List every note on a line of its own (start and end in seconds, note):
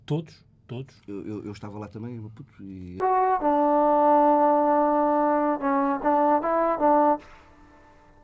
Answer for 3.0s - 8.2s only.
3.00 3.40 F#4
3.40 5.59 D4
5.59 5.99 C#4
6.02 6.42 D4
6.42 6.78 E4
6.78 7.18 D4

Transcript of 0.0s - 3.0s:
todos, todos. Eu, eu, eu, estava lá também, e